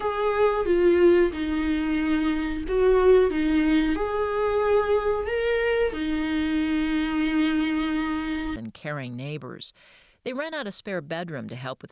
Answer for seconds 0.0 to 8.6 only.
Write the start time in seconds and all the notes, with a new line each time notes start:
0.00 G#4
0.65 F4
1.32 D#4
2.68 F#4
3.30 D#4
3.95 G#4
5.27 A#4
5.92 D#4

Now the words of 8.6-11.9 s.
and caring neighbors. They rent out a spare bedroom to help with